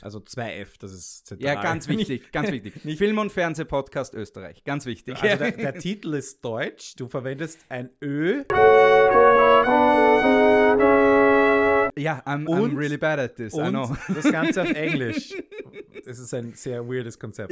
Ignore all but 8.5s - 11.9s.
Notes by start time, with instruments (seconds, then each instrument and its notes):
8.50 tuba A3, trombone F#4, horn C#5, trumpet F#5
9.10 tuba A#3, trumpet C#5
9.37 trombone E4
9.63 tuba B3, trombone D4, horn B4, trumpet F#5
9.94 horn A4
10.21 tuba C4, trombone D#4, horn G#4
10.77 trombone C#4, tuba C#4, trumpet E5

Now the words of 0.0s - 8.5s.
Also 2F, das ist zentral. Ja, ganz wichtig, ganz wichtig. Film- und Fernsehpodcast Österreich, ganz wichtig. Also der, der, Titel ist deutsch, du verwendest ein Ö.